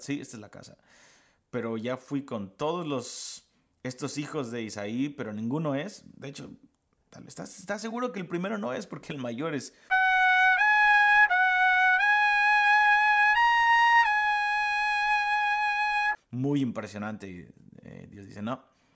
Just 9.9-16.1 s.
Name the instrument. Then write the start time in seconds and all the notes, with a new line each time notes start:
trumpet
9.90 F#5
10.57 G#5
11.29 F#5
11.99 G#5
13.35 A#5
14.04 G#5